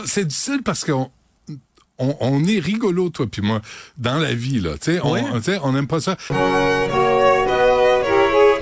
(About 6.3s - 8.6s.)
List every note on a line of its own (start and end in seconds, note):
6.30 6.89 F#3
6.30 6.88 C#4
6.30 6.90 A#4
6.30 6.88 F#5
6.88 7.48 A#3
6.88 8.04 F#4
6.88 7.45 C#5
6.88 7.46 C#5
7.46 8.04 B3
7.46 8.03 B4
7.46 8.02 D#5
8.02 8.61 E4
8.02 8.29 G4
8.02 8.32 A#4
8.02 8.59 C#5
8.29 8.58 G#4
8.29 8.61 G#4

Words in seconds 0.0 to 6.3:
C'est difficile parce qu'on on, on, est rigolo, toi puis moi, dans la vie, là. Tu sais, on, on n'aime pas ça.